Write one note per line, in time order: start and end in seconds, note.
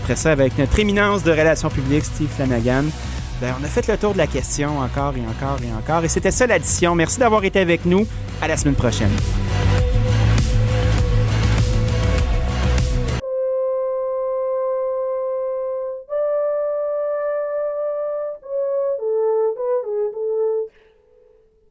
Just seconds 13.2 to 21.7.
13.20 16.08 C5
16.08 18.39 D5
18.42 18.98 C#5
18.98 19.56 A4
19.56 19.83 B4
19.83 20.12 G#4
20.12 20.70 A4